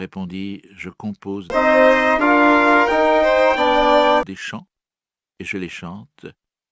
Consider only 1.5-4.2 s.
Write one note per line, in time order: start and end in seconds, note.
1.50 2.17 C4
1.50 2.20 D#4
1.50 2.18 C5
1.50 2.20 D#5
2.17 2.85 D4
2.17 2.88 F4
2.17 3.22 A#4
2.17 2.86 F5
2.86 3.56 D#4
2.86 3.55 D#4
2.86 4.23 G5
3.22 3.56 C5
3.55 4.23 B3
3.55 4.23 D4
3.55 4.23 D5